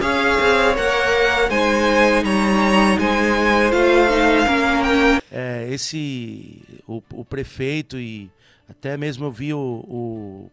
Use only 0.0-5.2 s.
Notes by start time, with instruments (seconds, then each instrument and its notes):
0.00 cello C#4, viola G#4, violin C#5 F5
0.40 cello C4
0.75 cello A#3, viola A#4, violin F#5
1.49 cello G#3, viola D#4, violin C5 G#5
2.23 cello G3, violin C#5 A#5
2.98 cello G#3, violin C5 G#5
3.71 cello A3, viola F4, violin F5
4.08 viola D#4
4.45 cello A#3, viola C#4, violin A#4
4.82 violin G5